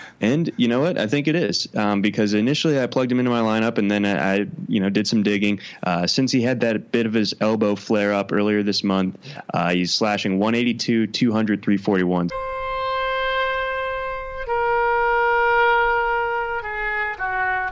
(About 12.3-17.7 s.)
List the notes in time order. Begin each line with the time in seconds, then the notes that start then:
12.30 C5
14.46 A#4
16.62 G#4
17.18 F#4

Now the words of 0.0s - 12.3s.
and you know what? I think it is um, because initially I plugged him into my lineup, and then I, I you know did some digging. Uh, since he had that bit of his elbow flare up earlier this month, uh, he's slashing 182, 200, 341.